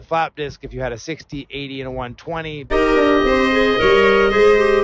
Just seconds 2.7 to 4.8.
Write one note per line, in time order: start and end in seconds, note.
2.70 2.95 D#4
2.70 3.52 G4
2.70 3.25 A#4
2.70 4.83 D#5
2.95 3.22 D4
3.24 3.78 C4
3.24 3.80 C5
3.52 3.78 G#4
3.78 4.34 G3
3.78 4.31 A#4
3.78 4.30 C#5
4.30 4.83 G#3
4.30 4.58 G#4
4.30 4.83 C5
4.58 4.83 G4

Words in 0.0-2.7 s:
flap disc, if you had a 60, 80, and a 120,